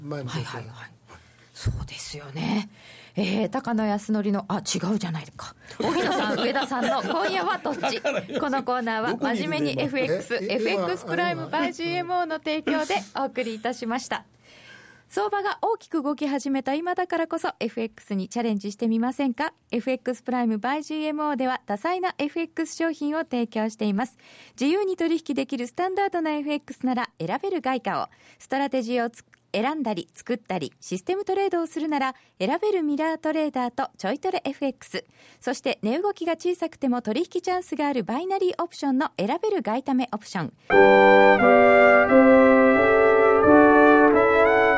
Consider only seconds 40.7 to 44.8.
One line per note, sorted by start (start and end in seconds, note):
40.70 41.39 G3
40.70 41.40 D4
40.70 41.38 B4
40.70 41.38 G5
41.38 42.07 B3
41.38 43.46 G4
41.38 42.09 D5
41.38 42.06 F5
42.08 42.75 C4
42.08 42.76 C5
42.08 43.41 E5
42.75 43.43 C#4
42.75 44.77 A4
43.41 44.12 D4
43.41 44.12 F#4
43.41 44.09 D5
44.12 44.77 C#4
44.12 44.77 E4
44.12 44.45 E5
44.45 44.77 F#5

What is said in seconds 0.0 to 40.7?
前もそうですけど、はいはいはい、そうですよねえー、高野康則の、あ、違うじゃないか。荻野さん、上田さんの今夜はどっち？このコーナーは真面目に FX、FX プライムバイ GMO の提供でお送りいたしました。相場が大きく動き始めた今だからこそ FX にチャレンジしてみませんか ?FX プライムバイ GMO では多彩な FX 商品を提供しています。自由に取引できるスタンダードな FX なら選べる外貨を、ストラテジーを 選んだり作ったりシステムトレードをするなら選べるミラートレーダーとちょいトレ FX そして値動きが小さくても取引チャンスがあるバイナリーオプションの選べる外為オプション。